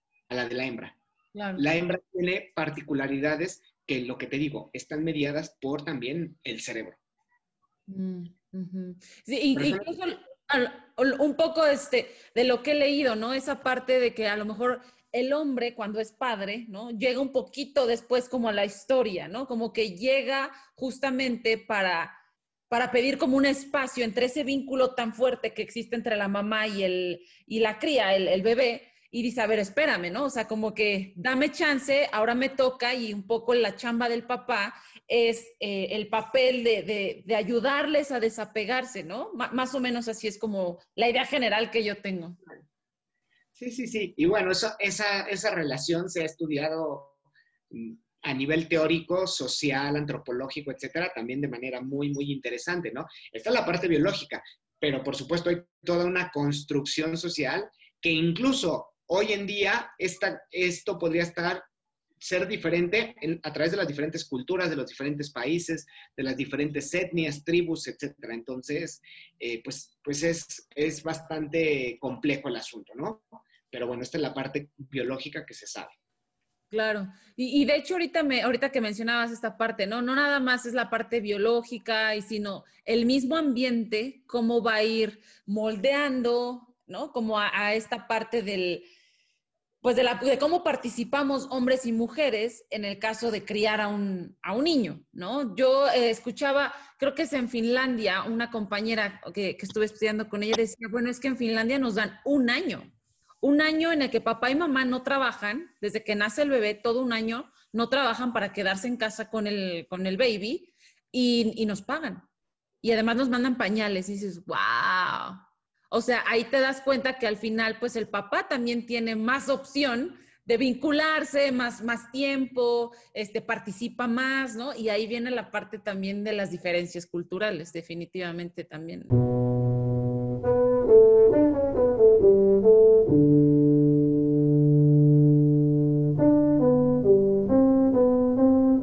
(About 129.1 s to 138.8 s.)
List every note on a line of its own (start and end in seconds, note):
129.10 130.42 B2
130.42 130.86 B3
130.87 131.31 A3
131.32 131.52 D4
131.52 131.74 C#4
131.75 131.97 B3
131.97 132.19 A3
132.21 132.62 G3
132.62 133.06 A3
133.08 136.17 D3
136.18 136.59 D4
136.59 137.03 B3
137.03 137.47 G3
137.48 137.93 C4
137.93 138.36 B3
138.36 138.80 C4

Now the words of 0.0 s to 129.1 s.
a la de la hembra. La hembra tiene particularidades que, lo que te digo, están mediadas por también el cerebro. Mm, sí, incluso un poco este, de lo que he leído, ¿no? Esa parte de que a lo mejor el hombre cuando es padre, ¿no? Llega un poquito después como a la historia, ¿no? Como que llega justamente para, para pedir como un espacio entre ese vínculo tan fuerte que existe entre la mamá y, el, y la cría, el, el bebé, y dice, a ver, espérame, ¿no? O sea, como que dame chance, ahora me toca y un poco la chamba del papá es eh, el papel de, de, ayudarles a desapegarse, ¿no? más o menos así es como la idea general que yo tengo. Sí, sí, sí. Y bueno, eso, esa, esa relación se ha estudiado mm, a nivel teórico, social, antropológico, etcétera, también de manera muy, muy interesante, ¿no? Esta es la parte biológica, pero por supuesto hay toda una construcción social que incluso Hoy en día esta, esto podría estar ser diferente a través de las diferentes culturas, de los diferentes países, de las diferentes etnias, tribus, etcétera. Entonces, eh, pues, pues es, es bastante complejo el asunto, ¿no? Pero bueno, esta es la parte biológica que se sabe. Claro, y, de hecho ahorita me, ahorita que mencionabas esta parte, ¿no? No nada más es la parte biológica, y sino el mismo ambiente, cómo va a ir moldeando, ¿no? Como a esta parte del, pues de, la, de, cómo participamos hombres y mujeres en el caso de criar a un, a un niño, ¿no? Yo eh, escuchaba, creo que es en Finlandia, una compañera que, que, estuve estudiando con ella decía, bueno, es que en Finlandia nos dan un año, un año en el que papá y mamá no trabajan, desde que nace el bebé, todo un año, no trabajan para quedarse en casa con el, con el baby y, y nos pagan. Y además nos mandan pañales y dices, wow, o sea, ahí te das cuenta que al final, pues el papá también tiene más opción de vincularse, más, más tiempo, este, participa más, ¿no? Y ahí viene la parte también de las diferencias culturales, definitivamente también.